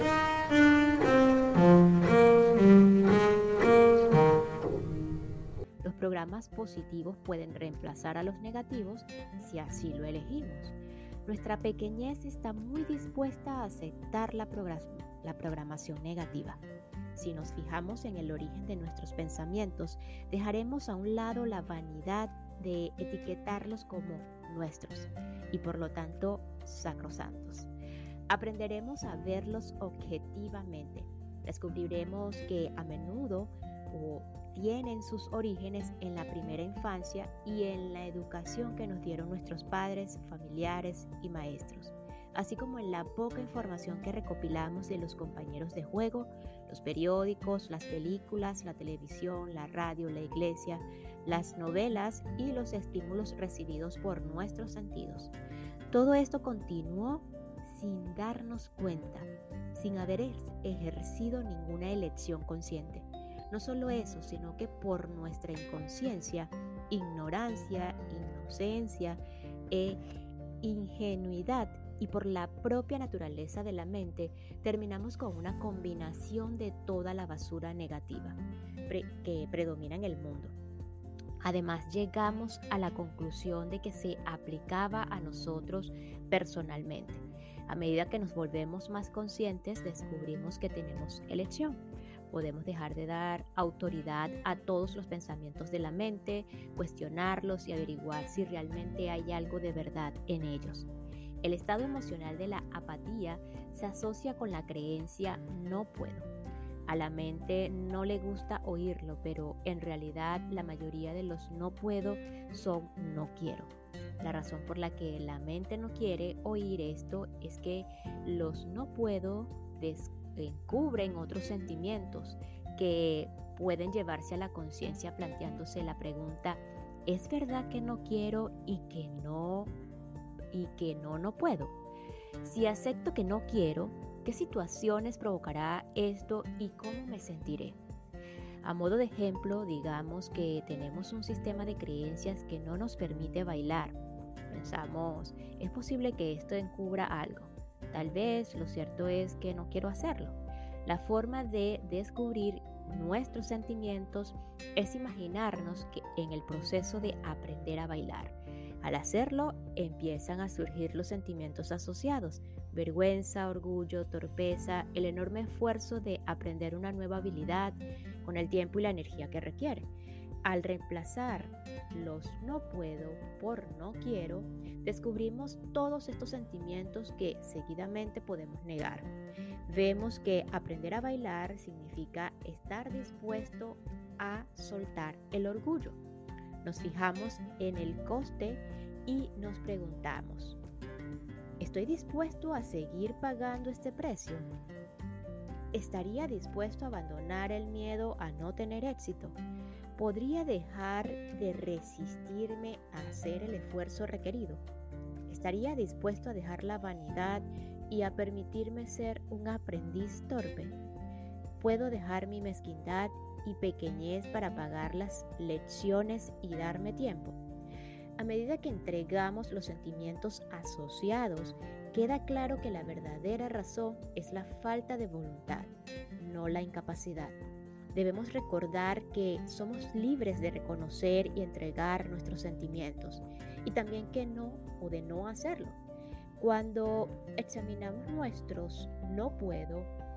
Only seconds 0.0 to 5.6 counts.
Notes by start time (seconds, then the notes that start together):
0.00 D#4
0.49 D4
1.04 C4
1.55 F3
2.08 A#3
2.57 G3
3.10 G#3
3.63 A#3
4.12 D#3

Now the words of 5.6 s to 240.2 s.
Los programas positivos pueden reemplazar a los negativos si así lo elegimos. Nuestra pequeñez está muy dispuesta a aceptar la, la programación negativa. Si nos fijamos en el origen de nuestros pensamientos, dejaremos a un lado la vanidad de etiquetarlos como nuestros y por lo tanto sacrosantos. Aprenderemos a verlos objetivamente Descubriremos que a menudo tienen sus orígenes en la primera infancia y en la educación que nos dieron nuestros padres, familiares y maestros, así como en la poca información que recopilamos de los compañeros de juego, los periódicos, las películas, la televisión, la radio, la iglesia, las novelas y los estímulos recibidos por nuestros sentidos. Todo esto continuó sin darnos cuenta, sin haber ejercido ninguna elección consciente. No solo eso, sino que por nuestra inconsciencia, ignorancia, inocencia e ingenuidad y por la propia naturaleza de la mente, terminamos con una combinación de toda la basura negativa que predomina en el mundo. Además, llegamos a la conclusión de que se aplicaba a nosotros personalmente. A medida que nos volvemos más conscientes, descubrimos que tenemos elección. Podemos dejar de dar autoridad a todos los pensamientos de la mente, cuestionarlos y averiguar si realmente hay algo de verdad en ellos. El estado emocional de la apatía se asocia con la creencia no puedo a la mente no le gusta oírlo, pero en realidad la mayoría de los no puedo son no quiero. La razón por la que la mente no quiere oír esto es que los no puedo encubren otros sentimientos que pueden llevarse a la conciencia planteándose la pregunta, ¿es verdad que no quiero y que no y que no no puedo? Si acepto que no quiero, ¿Qué situaciones provocará esto y cómo me sentiré? A modo de ejemplo, digamos que tenemos un sistema de creencias que no nos permite bailar. Pensamos, es posible que esto encubra algo. Tal vez lo cierto es que no quiero hacerlo. La forma de descubrir nuestros sentimientos es imaginarnos que en el proceso de aprender a bailar. Al hacerlo, empiezan a surgir los sentimientos asociados, vergüenza, orgullo, torpeza, el enorme esfuerzo de aprender una nueva habilidad con el tiempo y la energía que requiere. Al reemplazar los no puedo por no quiero, descubrimos todos estos sentimientos que seguidamente podemos negar. Vemos que aprender a bailar significa estar dispuesto a soltar el orgullo nos fijamos en el coste y nos preguntamos, ¿estoy dispuesto a seguir pagando este precio? ¿Estaría dispuesto a abandonar el miedo a no tener éxito? ¿Podría dejar de resistirme a hacer el esfuerzo requerido? ¿Estaría dispuesto a dejar la vanidad y a permitirme ser un aprendiz torpe? ¿Puedo dejar mi mezquindad y pequeñez para pagar las lecciones y darme tiempo. A medida que entregamos los sentimientos asociados, queda claro que la verdadera razón es la falta de voluntad, no la incapacidad. Debemos recordar que somos libres de reconocer y entregar nuestros sentimientos y también que no o de no hacerlo. Cuando examinamos nuestros no puedo,